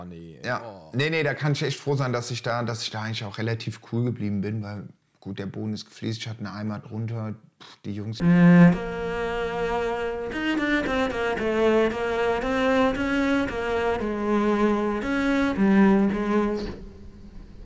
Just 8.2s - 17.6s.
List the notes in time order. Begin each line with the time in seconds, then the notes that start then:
8.20 F3
8.73 A#3
10.32 D#4
10.58 D4
10.87 C4
11.10 A#3
11.38 A3
11.91 A#3
12.42 C4
12.95 C#4
13.48 A#3
13.99 G#3
15.02 C#4
15.56 G3
16.12 G#3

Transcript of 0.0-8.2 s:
Oh, nee. Ja. Oh. Nee, nee, da kann ich echt froh sein, dass ich da, dass ich da eigentlich auch relativ cool geblieben bin, weil gut, der Boden ist gefliest, ich hatte eine Eimer drunter, die Jungs,